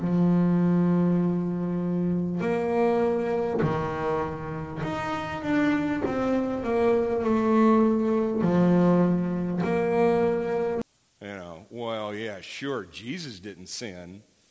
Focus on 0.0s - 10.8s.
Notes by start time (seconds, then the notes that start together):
0.00 F3
2.41 A#3
3.62 D#3
4.83 D#4
5.42 D4
6.05 C4
6.63 A#3
7.23 A3
8.41 F3
9.63 A#3